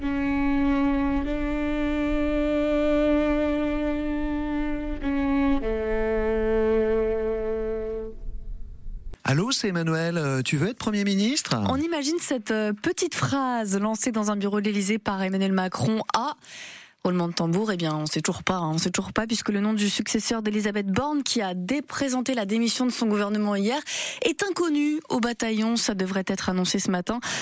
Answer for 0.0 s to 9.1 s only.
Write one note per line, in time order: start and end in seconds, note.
0.00 1.25 C#4
1.25 5.00 D4
5.01 5.61 C#4
5.61 8.11 A3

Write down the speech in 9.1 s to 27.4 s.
Allô, c'est Emmanuel. Euh, tu veux être Premier ministre? On imagine cette euh, petite phrase lancée dans un bureau de l'Élysée par Emmanuel Macron à Roulement de tambour, eh bien, on sait toujours pas, hein, on sait toujours pas, puisque le nom du successeur d'Elisabeth Borne, qui a déprésenté la démission de son gouvernement hier, est inconnu au bataillon. Ça devrait être annoncé ce matin.